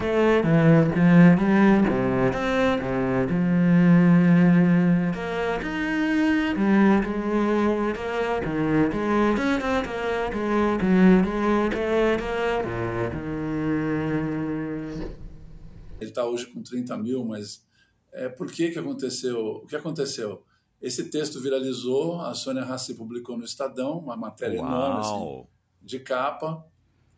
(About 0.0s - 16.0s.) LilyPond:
\new Staff \with { instrumentName = "cello" } { \time 4/4 \tempo 4 = 128 a4 e4 f4 g4 | c4 c'4 c4 f4~ | f2. ais4 | dis'2 g4 gis4~ |
gis4 ais4 dis4 gis4 | cis'8 c'8 ais4 gis4 fis4 | gis4 a4 ais4 ais,4 | dis1 | }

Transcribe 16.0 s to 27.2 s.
ele está hoje com 30 mil, mas é, por que, que aconteceu? O que aconteceu? Esse texto viralizou, a Sônia Rassi publicou no Estadão, uma matéria Uau. enorme assim, de capa,